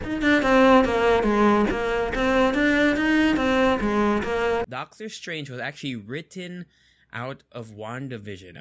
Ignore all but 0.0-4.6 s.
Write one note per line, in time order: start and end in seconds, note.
0.03 0.21 D#4
0.21 0.42 D4
0.42 0.84 C4
0.85 1.23 A#3
1.23 1.65 G#3
1.70 2.12 A#3
2.14 2.54 C4
2.54 2.96 D4
2.96 3.36 D#4
3.36 3.78 C4
3.80 4.22 G#3
4.22 4.64 A#3